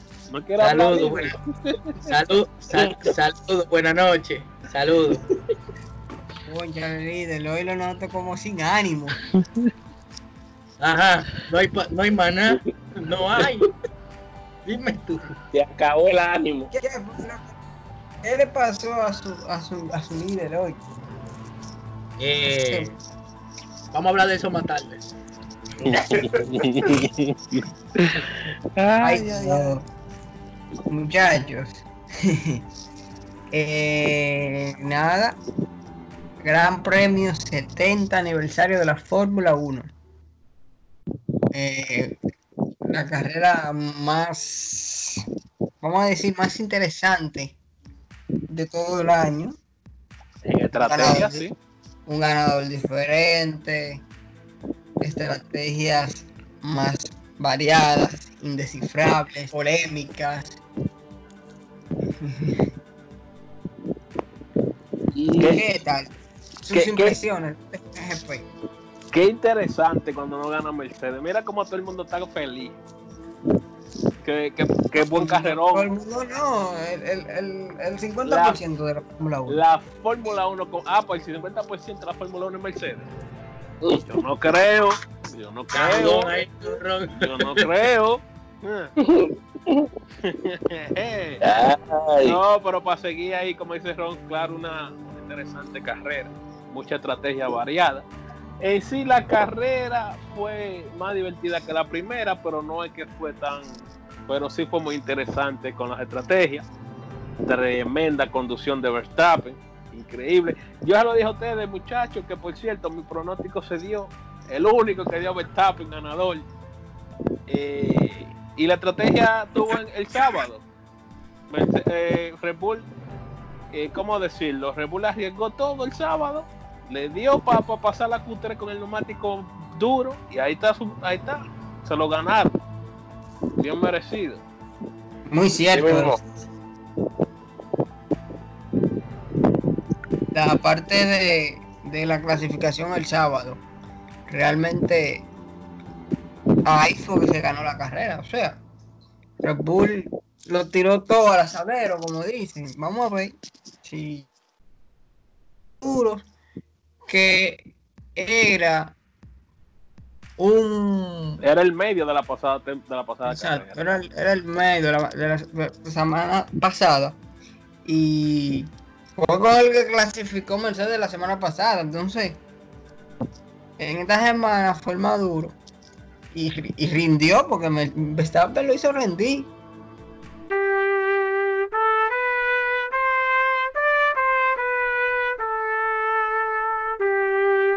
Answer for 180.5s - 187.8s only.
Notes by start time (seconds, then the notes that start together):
180.50 G4
181.72 A4
182.10 B4
182.91 C5
183.74 D5
184.15 C5
184.57 B4
185.38 A4
186.99 G4